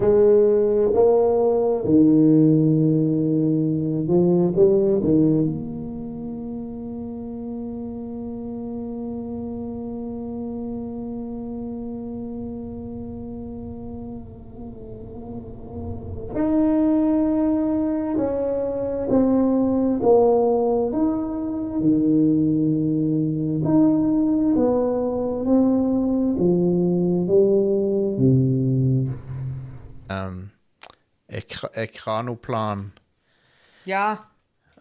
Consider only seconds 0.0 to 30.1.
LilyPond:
\new Staff \with { instrumentName = "tuba" } { \time 4/4 \tempo 4 = 66 gis4 ais4 dis2~ | dis8 f8 g8 dis8 ais2~ | ais1~ | ais1~ |
ais2 dis'2 | cis'4 c'4 ais4 dis'4 | dis2 dis'4 b4 | c'4 f4 g4 c4 | }